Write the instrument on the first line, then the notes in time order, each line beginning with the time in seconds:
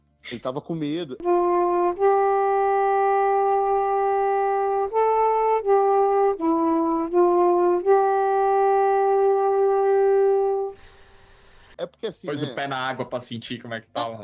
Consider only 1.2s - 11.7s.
saxophone
1.20 F4
1.96 G4
4.91 A4
5.61 G4
6.36 E4
7.08 F4
7.82 G4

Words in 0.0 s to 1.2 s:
ele tava com medo.